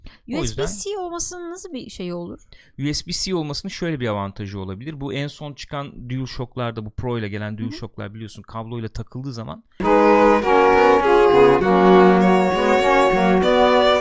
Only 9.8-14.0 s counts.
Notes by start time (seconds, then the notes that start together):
9.80 G#3 D#4 G#4 B4
10.39 A#3 C#4 F#4 A#4
10.73 B3
10.99 C#4 F4 G#4
11.30 C#3 B3
11.59 F#3 A#3 C#4 F#4
12.20 F#4 C#5
12.53 G#3 B3
12.78 A#3 C#4
13.11 F#3 A#3
13.40 B3 D5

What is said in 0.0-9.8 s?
USB-C olmasının nasıl bir şey olur? USB-C olmasının şöyle bir avantajı olabilir. Bu en son çıkan DualShock'larda bu Pro ile gelen DualShock'lar biliyorsun kabloyla takıldığı zaman